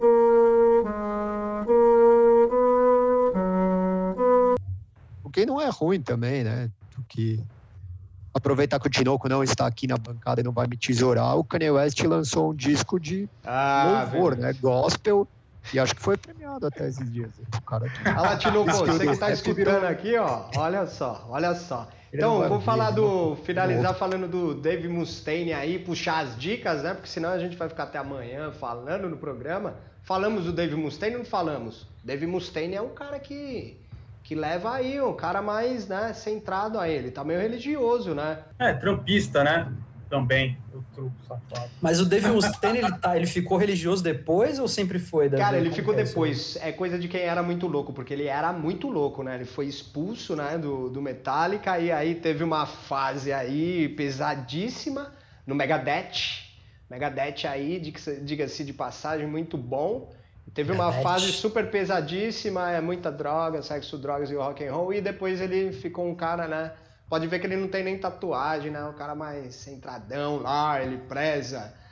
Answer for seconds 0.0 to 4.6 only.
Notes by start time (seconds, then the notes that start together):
0.00 A#3
0.82 G#3
1.66 A#3
2.48 B3
3.33 F#3
4.15 B3